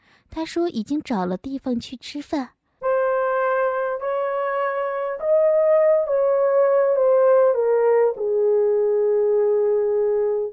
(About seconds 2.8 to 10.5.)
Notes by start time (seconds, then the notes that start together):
2.81 C5
4.00 C#5
5.20 D#5
6.07 C#5
6.96 C5
7.54 A#4
8.16 G#4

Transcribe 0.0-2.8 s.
他说已经找了地方去吃饭，